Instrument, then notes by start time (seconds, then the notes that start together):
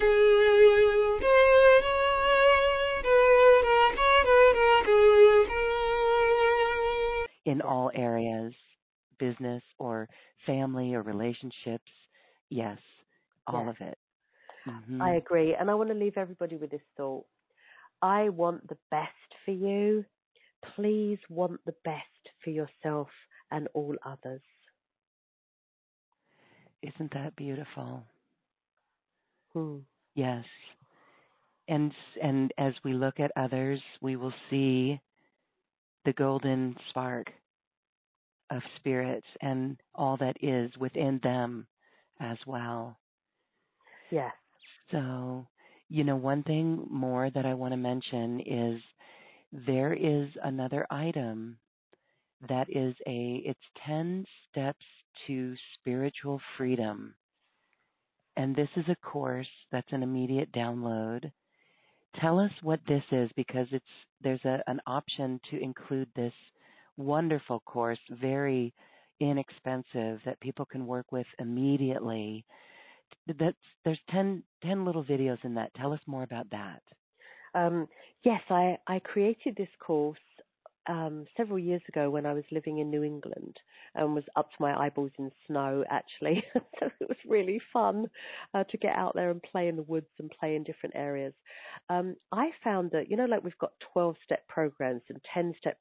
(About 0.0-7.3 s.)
violin
0.00 G#4
1.21 C5
1.82 C#5
3.03 B4
3.62 A#4
3.96 C#5
4.24 B4
4.53 A#4
4.85 G#4
5.48 A#4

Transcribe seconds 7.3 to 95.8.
in all areas business or family or relationships. Yes, all of it. Mm-hmm. I agree. And I want to leave everybody with this thought. I want the best for you. Please want the best for yourself and all others. Isn't that beautiful? Hmm. Yes. And and as we look at others, we will see the golden spark of spirits and all that is within them as well. Yes. So, you know, one thing more that I want to mention is there is another item that is a it's 10 steps to spiritual freedom. And this is a course that's an immediate download. Tell us what this is because it's there's a, an option to include this wonderful course, very inexpensive that people can work with immediately. That's there's 10, 10 little videos in that. Tell us more about that. Um, yes, I, I created this course um, several years ago when I was living in New England and was up to my eyeballs in snow actually. so it was really fun uh, to get out there and play in the woods and play in different areas. Um, I found that, you know, like we've got 12 step programs and 10 step